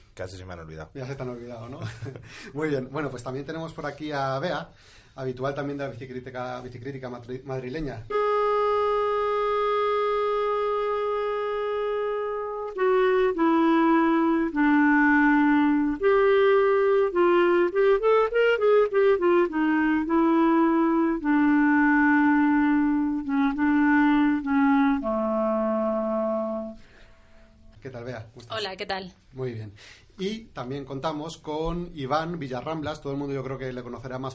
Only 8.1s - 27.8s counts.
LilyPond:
\new Staff \with { instrumentName = "clarinet" } { \time 4/4 \tempo 4 = 103 gis'1~ | gis'1 | fis'4 e'2 d'4~ | d'4. g'2 f'8~ |
f'8 g'8 a'8 ais'8 gis'8 g'8 f'8 dis'8~ | dis'8 e'2 d'4.~ | d'2 cis'8 d'4. | cis'4 a2. | }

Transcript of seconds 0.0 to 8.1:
casi se me han olvidado. Ya se te han olvidado, ¿no? Muy bien. Bueno, pues también tenemos por aquí a Bea, habitual también de la bicicrítica, bicicrítica madrileña.